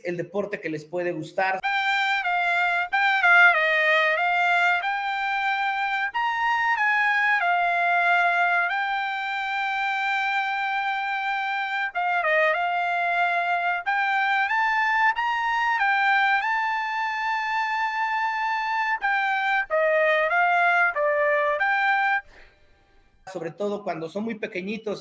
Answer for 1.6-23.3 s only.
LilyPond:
\new Staff \with { instrumentName = "trumpet" } { \time 4/4 \tempo 4 = 93 g''4 f''4 g''8 f''8 dis''4 | f''4 g''2 ais''4 | gis''4 f''2 g''4~ | g''1 |
f''8 dis''8 f''2 g''4 | a''4 ais''4 g''4 a''4~ | a''2. g''4 | dis''4 f''4 d''4 g''4 | }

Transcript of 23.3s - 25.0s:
sobre todo cuando son muy pequeñitos